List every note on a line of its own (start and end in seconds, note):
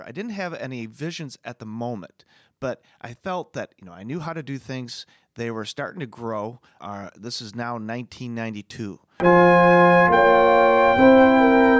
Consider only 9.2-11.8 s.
9.20 10.07 F3
9.20 10.97 F4
9.20 10.08 C5
9.20 10.10 G#5
10.08 10.95 A#3
10.08 10.98 C#5
10.08 11.80 G5
10.96 11.80 C4
10.96 11.80 E4
10.96 11.40 C5
11.40 11.80 A#4